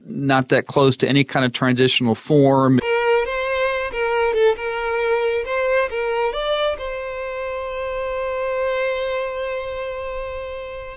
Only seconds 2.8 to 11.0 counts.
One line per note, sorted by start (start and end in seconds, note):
2.81 3.25 A#4
3.25 3.91 C5
3.91 4.33 A#4
4.33 4.55 A4
4.56 5.44 A#4
5.45 5.89 C5
5.90 6.33 A#4
6.33 6.77 D5
6.77 10.97 C5